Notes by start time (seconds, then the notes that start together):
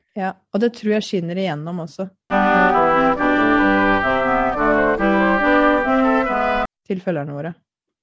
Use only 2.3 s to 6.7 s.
2.30 G3 B3 D4 G4
2.52 F#3
2.72 E3 E4
2.94 C4
3.15 B2 D4 G4 D5
3.36 A2
3.58 G2 B4
4.02 C3 C4 E5
4.24 B3
4.52 D3 A3 F#4 D5
4.76 C5
4.97 G3 E4 G4 B4
5.18 C5
5.38 B3 D4 D5
5.82 C4 E5
6.03 A4
6.25 G#3 B3 B4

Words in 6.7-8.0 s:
til følgerne våre.